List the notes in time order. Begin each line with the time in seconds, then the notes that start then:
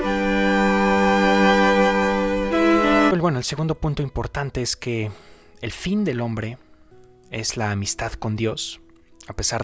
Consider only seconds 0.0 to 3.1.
0.00 G3 D4 B4 G5
2.50 G#3 E4 E5
2.81 D4